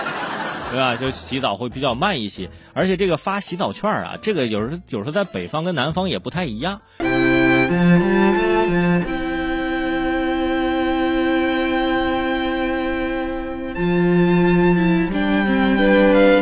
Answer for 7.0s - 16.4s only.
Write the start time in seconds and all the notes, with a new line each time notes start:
7.00 C3 E4 C5 G5
7.68 F3 F4 A5
8.00 G3
8.35 A3
8.67 F3
9.04 C4 E4 G5
13.74 F3 F4 A5
14.76 E4
15.06 G3 D4
15.13 G5
15.45 C4
15.78 D4 B4
16.13 F5